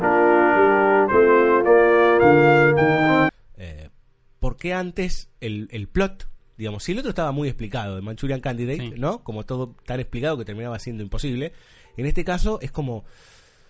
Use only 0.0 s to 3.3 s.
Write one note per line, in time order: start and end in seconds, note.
0.00 0.55 A#3
0.00 1.10 D4
0.00 0.54 F4
0.00 1.07 A#4
0.54 1.10 G3
0.54 1.09 G4
1.07 1.65 A3
1.07 1.64 C4
1.07 2.76 F4
1.07 1.62 C5
1.64 3.01 A#3
1.64 2.20 A#3
1.64 2.19 D5
2.19 2.76 D3
2.19 2.74 F5
2.76 3.29 D#3
2.76 3.29 D#4
2.76 3.29 G5
3.07 3.29 C4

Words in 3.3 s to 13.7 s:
Eh, porque antes el, el plot, digamos, si el otro estaba muy explicado, de Manchurian Candidate, Sí. ¿no? Como todo tan explicado que terminaba siendo imposible, en este caso es como,